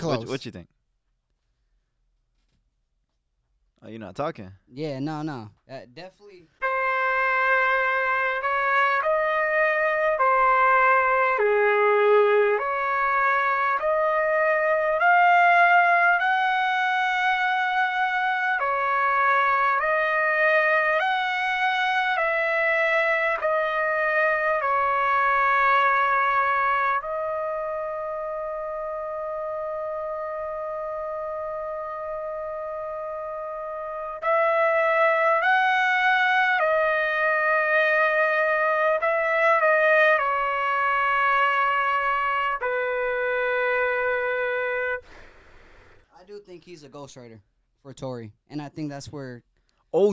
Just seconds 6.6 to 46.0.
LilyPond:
\new Staff \with { instrumentName = "trumpet" } { \time 4/4 \tempo 4 = 50 c''4. cis''8 dis''4 c''4 | gis'4 cis''4 dis''4 f''4 | fis''2 cis''4 dis''4 | fis''4 e''4 dis''4 cis''4~ |
cis''4 dis''2.~ | dis''2. e''4 | fis''4 dis''2 e''8 dis''8 | cis''2 b'2 | }